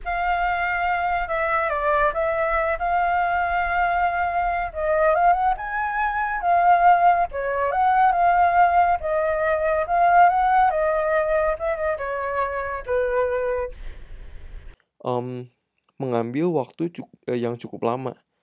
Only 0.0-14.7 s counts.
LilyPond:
\new Staff \with { instrumentName = "flute" } { \time 4/4 \tempo 4 = 140 f''2. e''4 | d''4 e''4. f''4.~ | f''2. dis''4 | f''8 fis''8 gis''2 f''4~ |
f''4 cis''4 fis''4 f''4~ | f''4 dis''2 f''4 | fis''4 dis''2 e''8 dis''8 | cis''2 b'2 | }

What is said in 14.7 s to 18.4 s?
um, mengambil waktu cukup, eh, yang cukup lama